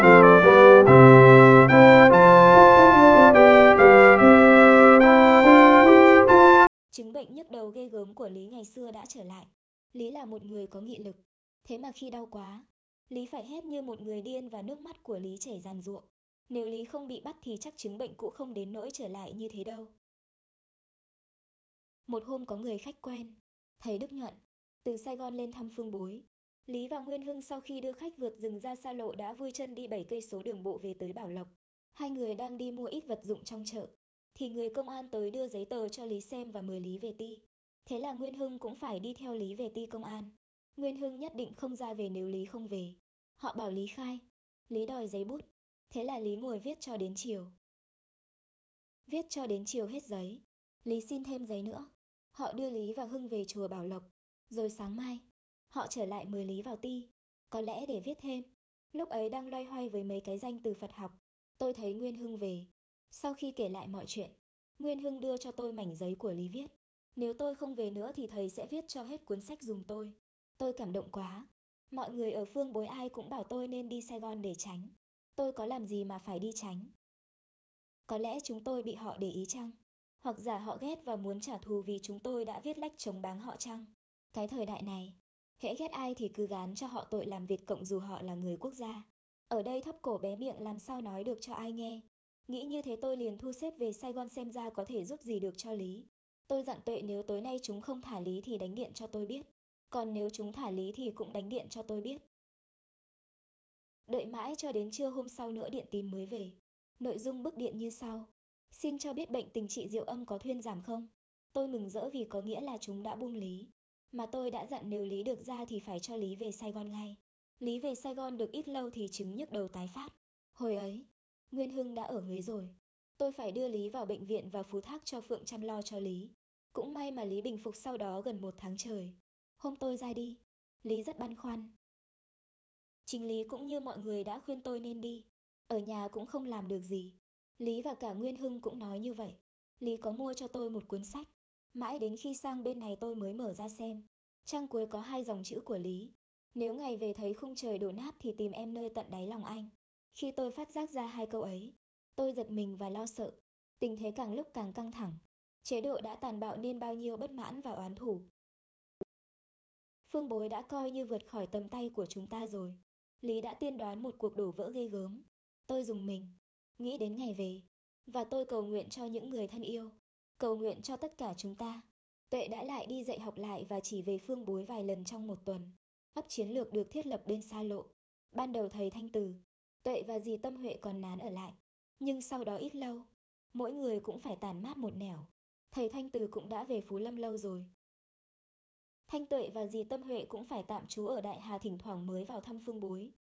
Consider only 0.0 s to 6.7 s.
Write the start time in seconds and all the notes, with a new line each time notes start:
0.00 F3 C4 A4 F5
0.22 D5
0.42 G3 B3 G4
0.85 C3 C4 E5
1.68 C4 E4 C5 G5
2.09 F3 F4 A5
2.55 F4
2.76 E4
2.93 D4 D5
3.15 C4
3.33 B3 G4 G5
3.77 G3 B4 F5
4.17 C4 C5 E5
5.00 E4 G5
5.43 D4 F4
5.82 E4 G4
6.27 F4 A5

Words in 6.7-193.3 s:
Chứng bệnh nhức đầu ghê gớm của Lý ngày xưa đã trở lại. Lý là một người có nghị lực. Thế mà khi đau quá, Lý phải hét như một người điên và nước mắt của Lý chảy ràn ruộng. Nếu Lý không bị bắt thì chắc chứng bệnh cũ không đến nỗi trở lại như thế đâu. Một hôm có người khách quen, thầy Đức Nhuận, từ Sài Gòn lên thăm Phương Bối. Lý và Nguyên Hưng sau khi đưa khách vượt rừng ra xa lộ đã vui chân đi 7 cây số đường bộ về tới Bảo Lộc. Hai người đang đi mua ít vật dụng trong chợ, thì người công an tới đưa giấy tờ cho Lý xem và mời Lý về ti. Thế là Nguyên Hưng cũng phải đi theo Lý về ti công an. Nguyên Hưng nhất định không ra về nếu Lý không về. Họ bảo Lý khai. Lý đòi giấy bút. Thế là Lý ngồi viết cho đến chiều. Viết cho đến chiều hết giấy. Lý xin thêm giấy nữa. Họ đưa Lý và Hưng về chùa Bảo Lộc. Rồi sáng mai, họ trở lại mời Lý vào ti. Có lẽ để viết thêm. Lúc ấy đang loay hoay với mấy cái danh từ Phật học. Tôi thấy Nguyên Hưng về. Sau khi kể lại mọi chuyện, Nguyên Hưng đưa cho tôi mảnh giấy của Lý viết. Nếu tôi không về nữa thì thầy sẽ viết cho hết cuốn sách dùng tôi. Tôi cảm động quá. Mọi người ở phương bối ai cũng bảo tôi nên đi Sài Gòn để tránh. Tôi có làm gì mà phải đi tránh? Có lẽ chúng tôi bị họ để ý chăng? Hoặc giả họ ghét và muốn trả thù vì chúng tôi đã viết lách chống báng họ chăng? Cái thời đại này, hễ ghét ai thì cứ gán cho họ tội làm việc Cộng dù họ là người quốc gia. Ở đây thấp cổ bé miệng làm sao nói được cho ai nghe. Nghĩ như thế tôi liền thu xếp về Sài Gòn xem ra có thể giúp gì được cho Lý. Tôi dặn tuệ nếu tối nay chúng không thả Lý thì đánh điện cho tôi biết. Còn nếu chúng thả Lý thì cũng đánh điện cho tôi biết. Đợi mãi cho đến trưa hôm sau nữa điện tìm mới về. Nội dung bức điện như sau. Xin cho biết bệnh tình trị Diệu âm có thuyên giảm không? Tôi mừng rỡ vì có nghĩa là chúng đã buông Lý. Mà tôi đã dặn nếu Lý được ra thì phải cho Lý về Sài Gòn ngay. Lý về Sài Gòn được ít lâu thì chứng nhức đầu tái phát. Hồi ấy, Nguyên Hưng đã ở Huế rồi. Tôi phải đưa Lý vào bệnh viện và phú thác cho Phượng chăm lo cho Lý. Cũng may mà Lý bình phục sau đó gần một tháng trời. Hôm tôi ra đi, Lý rất băn khoăn. Chính Lý cũng như mọi người đã khuyên tôi nên đi. Ở nhà cũng không làm được gì. Lý và cả Nguyên Hưng cũng nói như vậy. Lý có mua cho tôi một cuốn sách. Mãi đến khi sang bên này tôi mới mở ra xem. Trang cuối có hai dòng chữ của Lý. Nếu ngày về thấy khung trời đổ nát thì tìm em nơi tận đáy lòng anh. Khi tôi phát giác ra hai câu ấy, tôi giật mình và lo sợ. Tình thế càng lúc càng căng thẳng. Chế độ đã tàn bạo nên bao nhiêu bất mãn và oán thủ. Phương bối đã coi như vượt khỏi tầm tay của chúng ta rồi. Lý đã tiên đoán một cuộc đổ vỡ ghê gớm. Tôi dùng mình, nghĩ đến ngày về. Và tôi cầu nguyện cho những người thân yêu. Cầu nguyện cho tất cả chúng ta. Tuệ đã lại đi dạy học lại và chỉ về phương bối vài lần trong một tuần. Ấp chiến lược được thiết lập bên xa lộ. Ban đầu thầy Thanh Từ, Tuệ và dì Tâm Huệ còn nán ở lại. Nhưng sau đó ít lâu, mỗi người cũng phải tàn mát một nẻo. Thầy Thanh Từ cũng đã về Phú Lâm lâu rồi. Thanh Tuệ và dì Tâm Huệ cũng phải tạm trú ở Đại Hà thỉnh thoảng mới vào thăm phương bối.